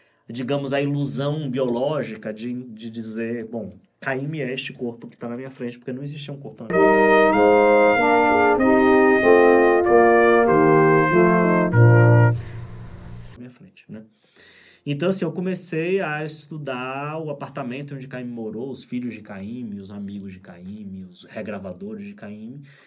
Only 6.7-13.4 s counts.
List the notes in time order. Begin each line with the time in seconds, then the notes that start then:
6.70 G3 D#4 A#4 D#5
7.32 G#3 C5 F5
7.96 A#3 D4 A#4
8.29 G#4
8.57 C4 D#4 D#5
8.63 G4
9.19 A3 C4 F4
9.84 A#3 D5
10.44 D#3 G4 C5
11.09 F3 A3 F4
11.41 D#4
11.72 A#2 F3 D4 A#4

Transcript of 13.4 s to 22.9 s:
minha frente, né? Então, assim, eu comecei a estudar o apartamento onde Caíme morou, os filhos de Caíme, os amigos de Caíme, os regravadores de Caíme.